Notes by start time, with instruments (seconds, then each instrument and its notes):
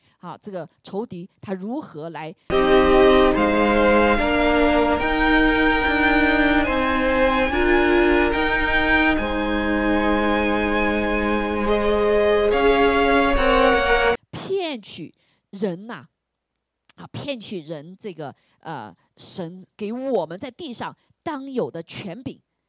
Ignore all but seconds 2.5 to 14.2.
2.50 cello C4, viola D#4, violin G4 D#5
3.34 cello G#3, violin C5 F5
4.17 cello A#3, viola D4, violin A#4
4.99 cello D#4, viola D#4, violin G5
5.87 cello D4
6.63 cello C4, violin C5 G#5
7.49 cello D4, viola F4, violin A#4
8.32 viola D#4, cello D#4, violin G5
9.16 cello G#3, violin C5 G#5
11.64 viola G#4, violin D#5
12.50 cello C#4, violin C#5 F5
13.36 cello C4, viola A#4, violin F#5
13.73 cello A#3